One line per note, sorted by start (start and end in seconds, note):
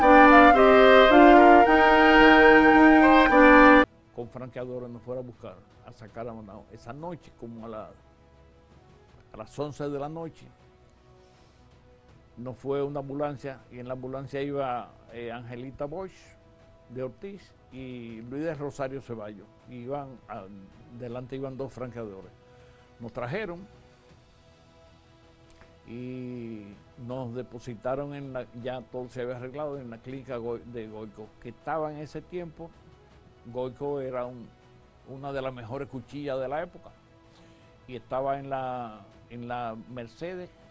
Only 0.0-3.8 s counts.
0.00 0.52 B3
0.00 0.53 D4
0.00 0.54 D5
0.00 0.28 G5
0.31 0.56 F5
0.52 1.07 C4
0.52 1.08 G4
0.52 1.36 C5
0.52 1.11 D#5
1.09 1.64 D4
1.09 1.65 F4
1.09 1.65 F5
1.36 3.01 A#4
1.65 3.30 D#4
1.65 2.18 D#4
1.65 3.84 G5
2.18 2.73 D#3
2.74 3.29 D#4
3.01 3.29 C5
3.29 3.84 B3
3.29 3.84 D4
3.29 3.84 D5